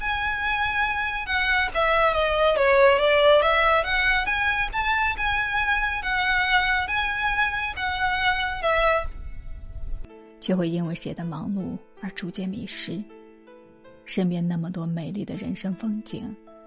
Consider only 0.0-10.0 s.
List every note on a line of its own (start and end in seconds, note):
0.00 1.25 G#5
1.25 1.69 F#5
1.74 2.13 E5
2.13 2.56 D#5
2.56 2.98 C#5
2.98 3.42 D5
3.42 3.83 E5
3.83 4.25 F#5
4.25 4.69 G#5
4.72 5.16 A5
5.17 6.02 G#5
6.02 6.87 F#5
6.87 7.73 G#5
7.76 8.62 F#5
8.62 9.05 E5